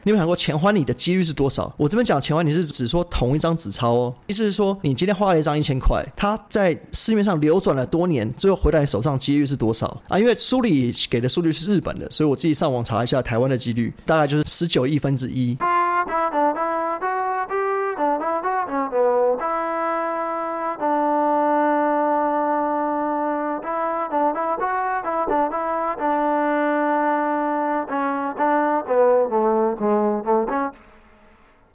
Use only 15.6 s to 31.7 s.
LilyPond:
\new Staff \with { instrumentName = "trombone" } { \time 4/4 \tempo 4 = 127 f'4 e'8 d'8 e'4 fis'4 | g'4 d'8 e'8 fis'8 cis'8 b4 | e'2. d'4~ | d'1~ |
d'4 e'4 d'8 e'8 fis'4 | e'8 d'8 e'4 d'2~ | d'2 cis'4 d'4 | b4 a4 gis4 a8 cis'8 | }